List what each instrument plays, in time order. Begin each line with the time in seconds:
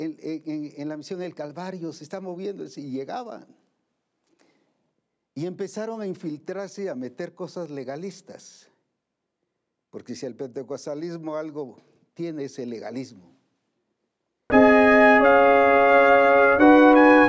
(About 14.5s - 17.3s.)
14.50 tuba C4, trombone G#4, horn D#5, trumpet G#5
15.19 tuba C#4, horn C#5, trumpet F5
16.57 tuba D4, trombone F#4, horn B4, trumpet F#5
16.94 trumpet G#5